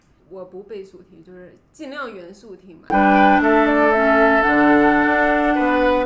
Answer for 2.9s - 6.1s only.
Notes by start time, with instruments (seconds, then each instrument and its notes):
2.90 bassoon G3, clarinet D4, oboe B4, flute G5
3.39 bassoon A3, oboe A4, flute E5
3.67 flute D5
3.92 clarinet C#4, flute E5
4.42 bassoon D3, clarinet D4, flute F#5
5.05 bassoon D4
5.55 bassoon B3, oboe B4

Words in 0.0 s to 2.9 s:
我不倍速听，就是尽量原速听吧。